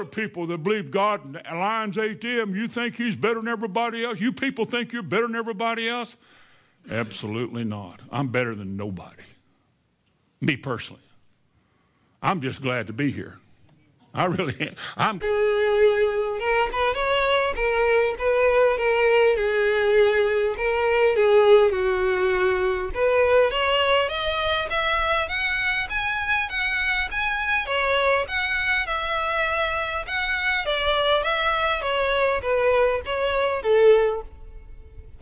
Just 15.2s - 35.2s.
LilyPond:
\new Staff \with { instrumentName = "violin" } { \time 4/4 \tempo 4 = 101 gis'2 ais'8 b'8 cis''4 | ais'4 b'4 ais'4 gis'4~ | gis'4 ais'4 gis'4 fis'4~ | fis'4 b'4 cis''4 dis''4 |
e''4 fis''4 gis''4 fis''4 | gis''4 cis''4 fis''4 e''4~ | e''4 fis''4 d''4 e''4 | cis''4 b'4 cis''4 a'4 | }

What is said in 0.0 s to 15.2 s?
of people that believe God and Lions ATM. You think he's better than everybody else? You people think you're better than everybody else? Absolutely not. I'm better than nobody. Me personally. I'm just glad to be here. I really am. I'm